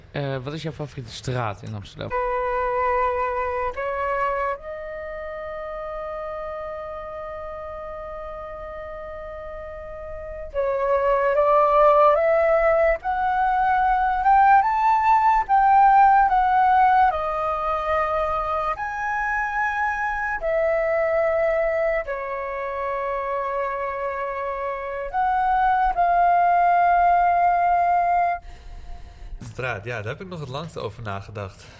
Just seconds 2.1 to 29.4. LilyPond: \new Staff \with { instrumentName = "flute" } { \time 4/4 \tempo 4 = 73 b'2 cis''4 dis''4~ | dis''1~ | dis''2~ dis''16 cis''4 d''8.~ | d''16 e''4 fis''4. g''8 a''8.~ |
a''16 g''4 fis''4 dis''4.~ dis''16~ | dis''16 gis''2 e''4.~ e''16~ | e''16 cis''2.~ cis''8. | fis''4 f''2. | }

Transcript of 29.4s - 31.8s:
Straat, ja, daar heb ik nog het langst over nagedacht.